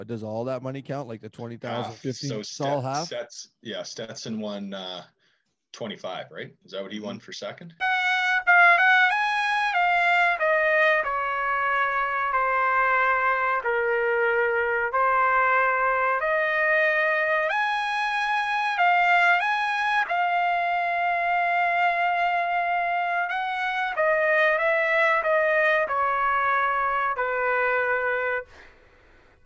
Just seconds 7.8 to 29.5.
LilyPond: \new Staff \with { instrumentName = "trumpet" } { \time 4/4 \tempo 4 = 93 fis''4 f''8 fis''8 gis''4 f''4 | dis''4 cis''2 c''4~ | c''4 ais'2 c''4~ | c''4 dis''2 gis''4~ |
gis''4 f''4 gis''4 f''4~ | f''1 | fis''4 dis''4 e''4 dis''4 | cis''2 b'2 | }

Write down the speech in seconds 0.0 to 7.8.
Does all that money count? Like the 20,000, Half. 15, So it's all half? Yeah, Stetson won uh, 25, right? Is that what he won for second?